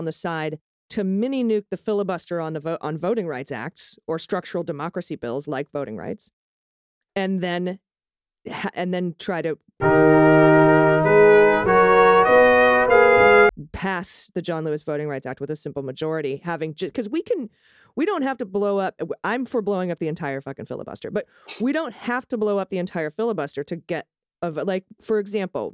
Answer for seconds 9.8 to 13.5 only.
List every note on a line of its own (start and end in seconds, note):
9.80 11.03 D#3
9.80 11.66 D#4
9.80 11.03 G4
9.80 11.03 A#4
11.03 11.64 G#3
11.03 11.65 G#4
11.03 11.65 B4
11.64 12.26 F#3
11.64 12.89 F#4
11.64 12.26 A#4
11.64 12.24 C#5
12.24 12.87 B3
12.24 13.49 B4
12.24 12.86 D#5
12.87 13.18 A#3
12.87 13.49 G#4
12.87 13.49 F5
13.18 13.49 G#3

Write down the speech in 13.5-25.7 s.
pass the John Lewis Voting Rights Act with a simple majority, having because we can, we don't have to blow up. I'm for blowing up the entire fucking filibuster, but we don't have to blow up the entire filibuster to get of like, for example,